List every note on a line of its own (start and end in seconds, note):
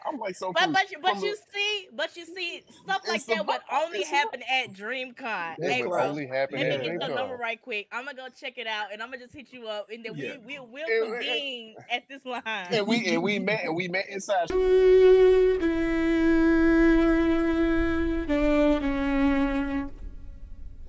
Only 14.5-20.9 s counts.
14.50 15.57 F#4
15.60 18.27 E4
18.27 18.81 D4
18.81 19.88 C#4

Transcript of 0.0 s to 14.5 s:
I'm like, so. But from- but you but from you the- see but you see stuff like It's that would only happen at DreamCon. it Hey, would bro, only happen let me at get your DreamCon. number right quick. I'm gonna go check it out, and I'm gonna just hit you up, and then Yeah. we we will It- it- convene at this line. And we and we met and we met inside.